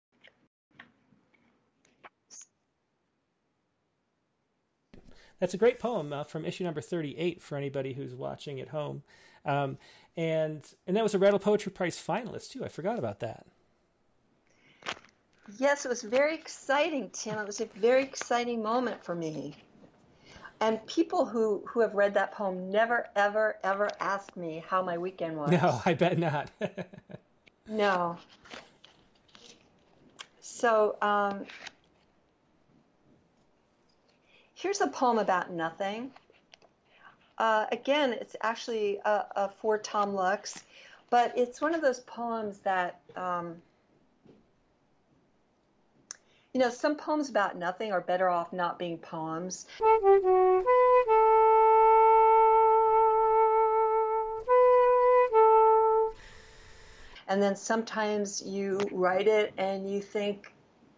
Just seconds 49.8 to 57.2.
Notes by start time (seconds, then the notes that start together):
49.80 A4
49.99 G4
50.20 F#4
50.64 B4
51.05 A4
54.46 B4
55.29 A4